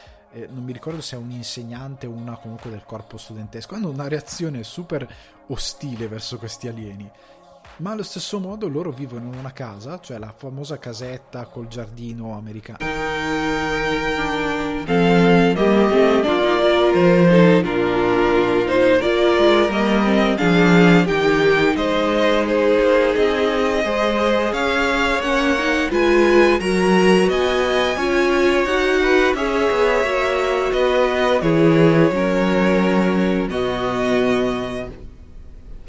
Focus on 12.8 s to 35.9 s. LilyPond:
<<
  \new Staff \with { instrumentName = "violin" } { \time 4/4 \tempo 4 = 87 g''2. f''4 | dis''4 d''4 c''4 ais'4~ | ais'8 c''8 d''4 dis''4 f''4 | g''4 dis''4 c''4 dis''4~ |
dis''4 f''4 fis''4 gis''4 | ais''4 gis''2 fis''4 | e''2 dis''4 cis''4~ | cis''2 dis''2 | }
  \new Staff \with { instrumentName = "violin" } { \time 4/4 ais'2. a'4 | g'4 f'8 ais'4 a'8 f'4~ | f'4 ais'2 gis'4 | g'4 c''4 gis'2 |
c''4 cis''2 b'4 | ais'4 dis''4 cis''4. b'8 | cis''2 b'4 gis'4 | ais'2 fis'2 | }
  \new Staff \with { instrumentName = "viola" } { \time 4/4 dis'2 d'4 c'4 | ais8 c'8 d'16 dis'16 f'4 dis'8 d'4~ | d'8 dis'8 f'4 ais8 c'8 d'4 | dis'1 |
gis'2 cis'8 dis'8 f'4 | fis'2 f'4 fis'4 | gis'4 fis'2 e'4 | cis'2 b2 | }
  \new Staff \with { instrumentName = "cello" } { \time 4/4 dis2. f4 | g8 a8 ais4 f4 ais,4~ | ais,4 ais8 gis8 g4 f4 | dis4 gis4. ais8 c'4 |
gis4 cis'4 ais4 gis4 | fis4 b4 cis'4 dis'4 | cis'8 b8 ais4 b4 e4 | fis2 b,2 | }
>>